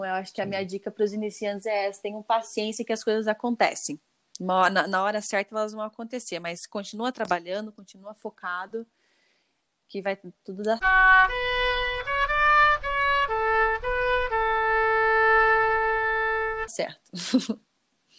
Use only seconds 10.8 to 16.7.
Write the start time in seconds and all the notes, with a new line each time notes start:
10.81 F#4
11.28 B4
12.05 C#5
12.27 D5
12.82 C#5
13.28 A4
13.82 B4
14.30 A4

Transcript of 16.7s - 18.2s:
certo.